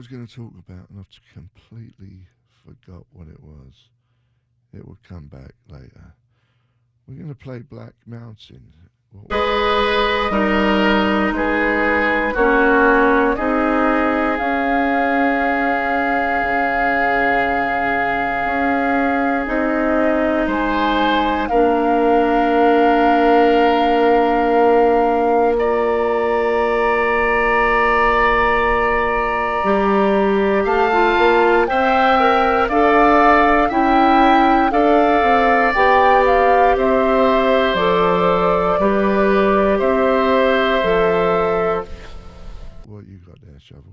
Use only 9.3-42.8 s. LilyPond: <<
  \new Staff \with { instrumentName = "flute" } { \time 4/4 \tempo 4 = 59 dis''2 b'4 cis''4 | dis''4 f''2.~ | f''2 dis''4 gis''4 | f''1 |
ais''1~ | ais''4 a''4 g''4 f''4 | g''4 f''4 g''8 f''8 e''4 | d''2 e''2 | }
  \new Staff \with { instrumentName = "oboe" } { \time 4/4 b'4 ais'4 gis'4 fis'4 | gis'1~ | gis'2. c''4 | ais'1 |
d''1~ | d''4 f''4 e''4 d''4 | e''4 d''2 c''4~ | c''4 b'4 c''2 | }
  \new Staff \with { instrumentName = "clarinet" } { \time 4/4 gis'4 dis'2 cis'4 | dis'4 cis'2.~ | cis'2 dis'2 | d'1 |
f'1 | g'4~ g'16 f'8. c''8 ais'8 a'4 | e'4 a'4 g'2 | a'4 g'2 a'4 | }
  \new Staff \with { instrumentName = "bassoon" } { \time 4/4 gis4 g4 gis4 ais4 | c'4 cis'2 cis4~ | cis4 cis'4 c'4 gis4 | ais1~ |
ais1 | g4 a8 ais8 c'4 d'4 | cis'4 d'8 c'8 b4 c'4 | f4 g4 c'4 f4 | }
>>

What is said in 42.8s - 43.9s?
what you got there, Shovel?